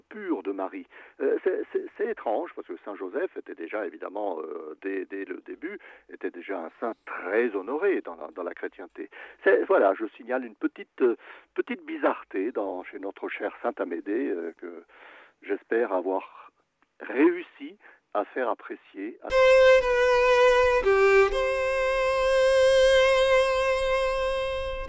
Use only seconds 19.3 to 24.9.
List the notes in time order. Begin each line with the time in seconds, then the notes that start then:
19.30 C5
19.81 B4
20.83 G4
21.31 C5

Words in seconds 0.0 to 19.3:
pure de Marie. Euh, c'est- étrange parce que Saint Joseph était déjà évidemment euh, dès, dès le début était déjà un saint très honoré dans la, dans la chrétienté. Voilà, je signale une petite euh, petite bizarreté dans chez notre cher Saint Amédée euh, que j'espère avoir réussi à faire apprécier à